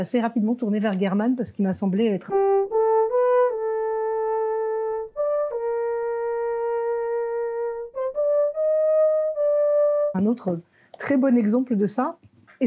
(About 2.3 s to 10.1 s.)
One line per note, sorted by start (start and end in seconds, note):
2.30 2.69 G4
2.70 3.10 A4
3.10 3.50 B4
3.50 5.11 A4
5.15 5.51 D5
5.51 7.92 A#4
7.94 8.14 C5
8.14 8.54 D5
8.54 9.35 D#5
9.35 10.14 D5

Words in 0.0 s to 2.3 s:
assez rapidement tournée vers German parce qu'il m'a semblé être